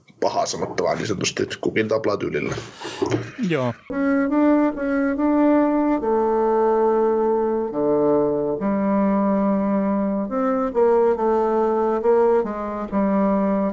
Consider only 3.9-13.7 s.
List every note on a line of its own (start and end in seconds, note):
3.90 4.29 C#4
4.29 4.71 D4
4.75 5.16 C#4
5.16 6.00 D4
6.00 7.71 A3
7.71 8.56 D3
8.59 10.29 G3
10.29 10.71 C4
10.73 11.15 A#3
11.15 12.01 A3
12.02 12.43 A#3
12.43 12.86 G#3
12.91 13.73 G3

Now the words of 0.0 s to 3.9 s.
pahaa sanottavaa niin sanotusti, että kukin taplatyylillä. Joo.